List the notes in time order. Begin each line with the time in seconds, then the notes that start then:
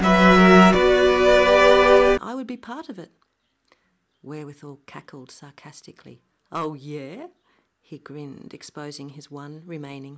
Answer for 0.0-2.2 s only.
0.00 F#3 F#4 B4 E5
0.38 A#4
0.73 B3 B4 D5
1.45 G4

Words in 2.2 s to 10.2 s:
I would be part of it. Wherewithal cackled sarcastically. Oh, yeah? He grinned, exposing his one remaining